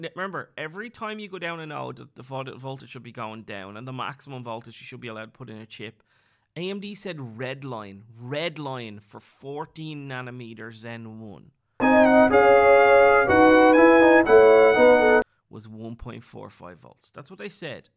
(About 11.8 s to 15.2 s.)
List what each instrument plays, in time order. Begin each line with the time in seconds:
11.80 tuba C4, trombone D#4, horn D#5, trumpet G#5
12.05 trumpet F#5
12.29 tuba C#4, trombone G#4, horn C#5, trumpet F5
13.26 tuba D#4, trombone F#4, horn B4, trumpet F#5
13.73 trombone E4, tuba E4, trumpet G#5
14.00 trombone D#4
14.25 tuba A3, trombone E4, horn C#5, trumpet F#5
14.74 tuba B3, trombone D#4, horn B4
14.99 horn A4